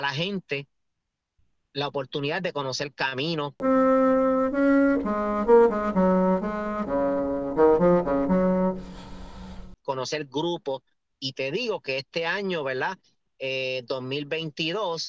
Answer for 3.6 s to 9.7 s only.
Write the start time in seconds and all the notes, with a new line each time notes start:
3.60 C4
4.51 C#4
5.04 G#3
5.46 A#3
5.69 G#3
5.94 F#3
6.40 G#3
6.85 C#3
7.55 D#3
7.78 F3
8.04 C#3
8.27 F#3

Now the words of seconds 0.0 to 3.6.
la gente la oportunidad de conocer caminos,